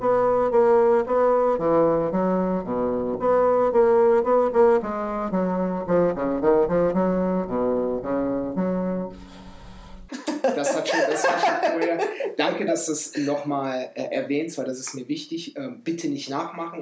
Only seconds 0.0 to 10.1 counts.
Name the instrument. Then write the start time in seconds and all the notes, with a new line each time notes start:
bassoon
0.00 B3
0.50 A#3
1.06 B3
1.58 E3
2.11 F#3
2.63 B2
3.19 B3
3.72 A#3
4.23 B3
4.53 A#3
4.82 G#3
5.31 F#3
5.87 F3
6.15 C#3
6.41 D#3
6.68 F3
6.93 F#3
7.47 B2
8.02 C#3
8.55 F#3